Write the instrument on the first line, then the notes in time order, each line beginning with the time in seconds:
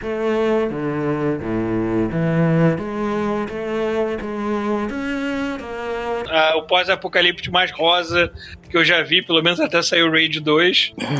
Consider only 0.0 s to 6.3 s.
cello
0.02 A3
0.70 D3
1.40 A2
2.11 E3
2.78 G#3
3.49 A3
4.21 G#3
4.89 C#4
5.59 A#3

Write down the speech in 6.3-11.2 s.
ah, o pós-apocalipse mais rosa que eu já vi, pelo menos até sair o Raid 2,